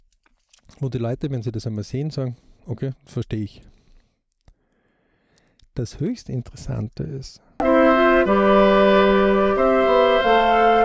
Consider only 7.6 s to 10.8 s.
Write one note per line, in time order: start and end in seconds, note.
7.60 8.25 C4
7.60 7.94 E4
7.60 8.25 C5
7.60 8.25 E5
7.94 8.26 F4
8.25 9.55 G3
8.25 10.22 G4
8.25 9.55 B4
8.25 9.56 D5
9.55 9.86 C4
9.55 10.85 C5
9.55 10.21 E5
9.86 10.18 B3
10.21 10.85 A3
10.21 10.85 A4
10.21 10.85 F5